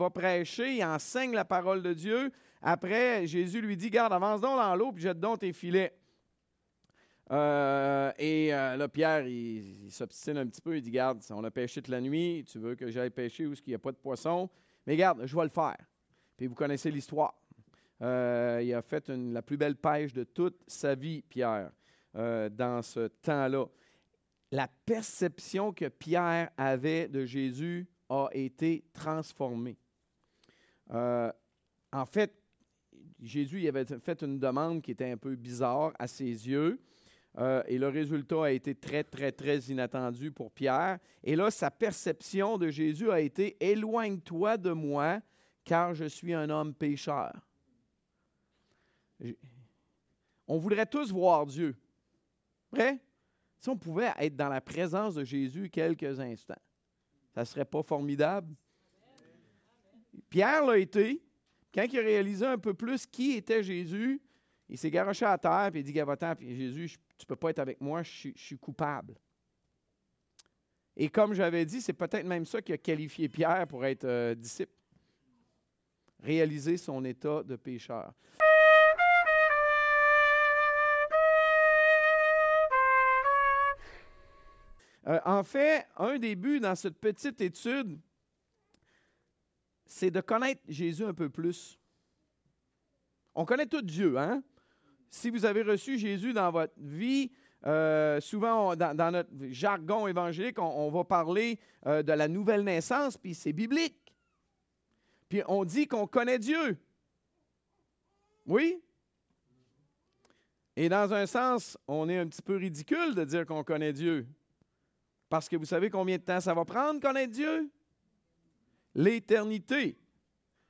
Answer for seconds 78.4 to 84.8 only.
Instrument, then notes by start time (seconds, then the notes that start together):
trumpet
78.40 D#5
78.98 F5
79.25 D#5
79.49 D5
81.11 D#5
82.70 C5
83.23 C#5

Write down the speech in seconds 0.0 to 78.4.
va prêcher, il enseigne la parole de Dieu. Après, Jésus lui dit, garde, avance donc dans l'eau, puis jette donc tes filets. Euh, et là, Pierre, il, s'obstine un petit peu, il dit, garde, on a pêché toute la nuit, tu veux que j'aille pêcher où il n'y a pas de poisson? Mais regarde, je vais le faire. Puis vous connaissez l'histoire. Euh, il a fait la plus belle pêche de toute sa vie, Pierre, euh, dans ce temps-là. La perception que Pierre avait de Jésus a été transformée. Euh, en fait, Jésus il avait fait une demande qui était un peu bizarre à ses yeux. Euh, et le résultat a été très, très, très inattendu pour Pierre. Et là, sa perception de Jésus a été Éloigne-toi de moi, car je suis un homme pécheur. On voudrait tous voir Dieu. Vrai? Si on pouvait être dans la présence de Jésus quelques instants, ça ne serait pas formidable? Pierre l'a été. Quand il a réalisé un peu plus qui était Jésus, il s'est garoché à terre et il dit Gavotant, puis Jésus, tu ne peux pas être avec moi, je suis, coupable. Et comme j'avais dit, c'est peut-être même ça qui a qualifié Pierre pour être euh, disciple. Réaliser son état de pécheur.